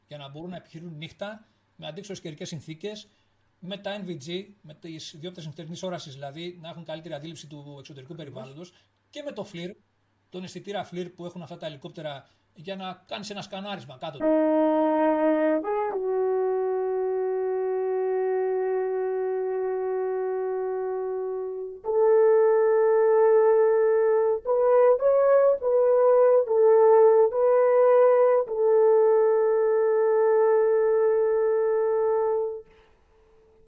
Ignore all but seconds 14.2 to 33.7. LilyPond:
\new Staff \with { instrumentName = "horn" } { \time 4/4 \tempo 4 = 104 dis'2~ dis'8 gis'8 fis'4~ | fis'1~ | fis'1~ | fis'4~ fis'16 a'2~ a'8.~ |
a'4.~ a'16 b'4 cis''4 b'16~ | b'4~ b'16 a'4. b'4~ b'16~ | b'8. a'2.~ a'16~ | a'1 | }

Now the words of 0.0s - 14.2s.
για να μπορούν να επιχειρούν νύχτα με αντίξωες καιρικές συνθήκες, με τα NVG, με τις διόπτε νυχτερινής όρασης δηλαδή, να έχουν καλύτερη αντίληψη του εξωτερικού περιβάλλοντος και με το FLIR, τον αισθητήρα FLIR που έχουν αυτά τα ελικόπτερα για να κάνεις ένα σκανάρισμα κάτω